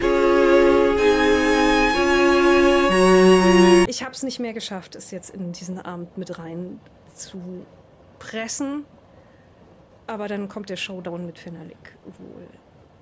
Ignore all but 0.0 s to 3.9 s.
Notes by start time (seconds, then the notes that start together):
0.00 C#4 F4 G#4 C#5
0.97 C4 D#4 G#5
1.93 C#4 F4 C#5
2.89 F#3 F#4 A#5
3.41 F4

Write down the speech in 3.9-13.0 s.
Ich habe es nicht mehr geschafft, es jetzt in diesen Abend mit rein zu pressen. Aber dann kommt der Showdown mit Fenalik wohl.